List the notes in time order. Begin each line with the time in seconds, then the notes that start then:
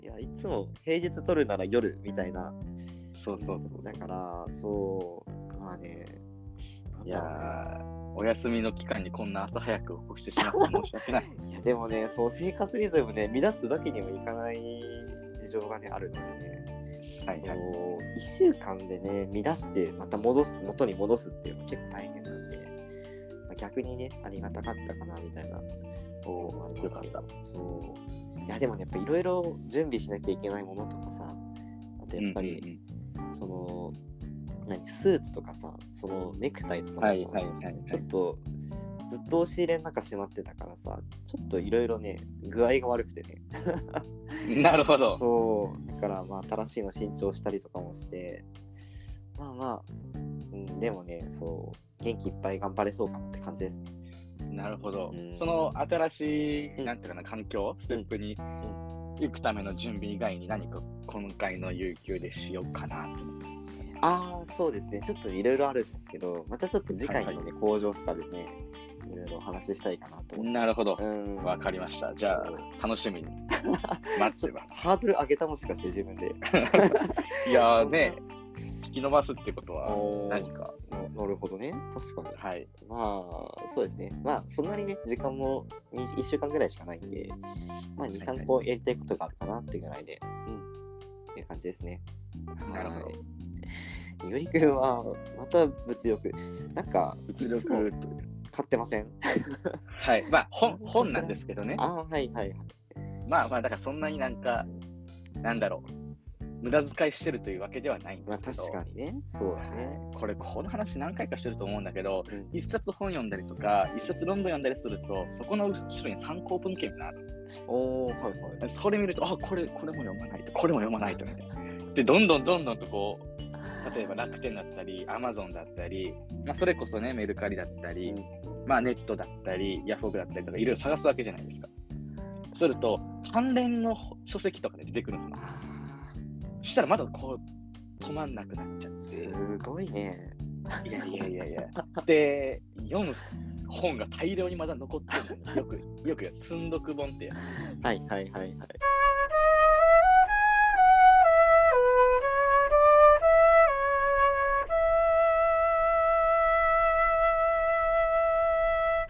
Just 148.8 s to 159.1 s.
148.81 C#5
149.30 D#5
149.78 E5
150.01 F#5
150.27 G#5
150.75 F#5
151.23 E5
151.71 B4
152.20 C#5
152.70 D5
153.21 E5
153.66 C#5
154.68 E5